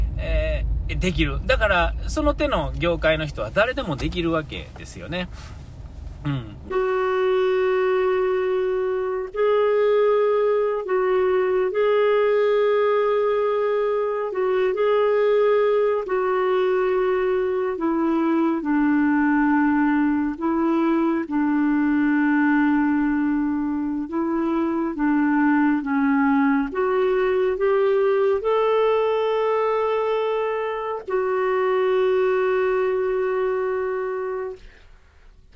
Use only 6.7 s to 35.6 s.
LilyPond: \new Staff \with { instrumentName = "clarinet" } { \time 4/4 \tempo 4 = 69 fis'2. gis'4~ | gis'8. fis'4 gis'2~ gis'16~ | gis'8. fis'8 gis'4. fis'4~ fis'16~ | fis'8. e'4 d'2 e'16~ |
e'8. d'2.~ d'16 | e'4 d'4 cis'4 fis'4 | g'4 a'2. | fis'1 | }